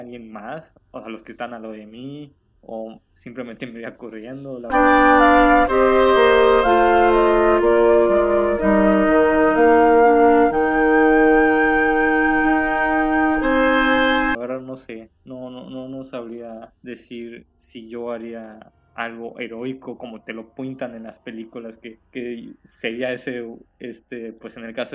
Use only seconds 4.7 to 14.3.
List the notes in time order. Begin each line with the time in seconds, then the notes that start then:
4.70 B3 D4 D5 G5
5.19 F5
5.67 C4 G4 C5 D#5
6.15 A#3
6.63 A3 F4 F5
7.12 D#5
7.60 A#3 A#4 D5
8.08 G#3
8.58 G3 D#4 D#5
9.07 D#3
9.55 A#3 F5
10.02 D4
10.49 D#3 D#4 G5
12.43 D#4
13.41 C4 C5 G#5